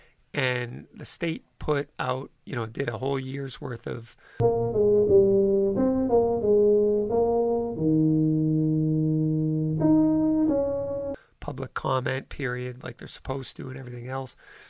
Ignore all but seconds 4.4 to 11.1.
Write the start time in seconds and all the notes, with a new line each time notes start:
4.40 A#3
4.72 G#3
5.08 G3
5.76 C4
6.09 A#3
6.41 G#3
7.09 A#3
7.76 D#3
9.80 D#4
10.48 C#4